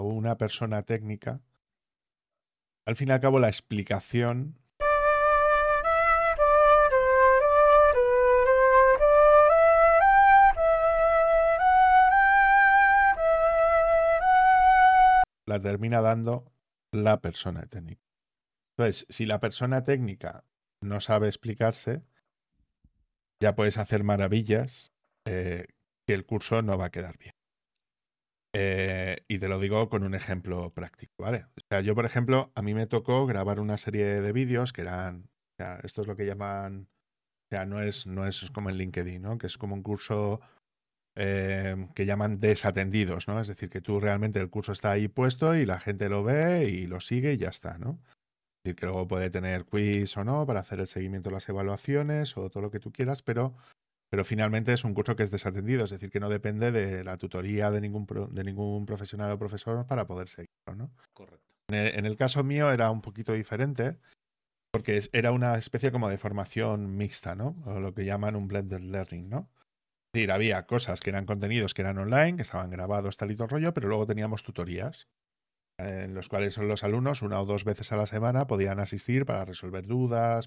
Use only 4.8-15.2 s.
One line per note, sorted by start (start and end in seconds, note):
4.80 5.83 D5
5.83 6.35 E5
6.37 6.89 D5
6.90 7.40 C5
7.40 7.92 D5
7.93 8.45 B4
8.45 8.97 C5
8.99 9.49 D5
9.49 10.00 E5
10.00 10.52 G5
10.56 11.58 E5
11.58 12.09 F#5
12.09 13.14 G5
13.16 14.20 E5
14.20 15.24 F#5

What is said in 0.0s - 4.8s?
una persona técnica, al fin y al cabo la explicación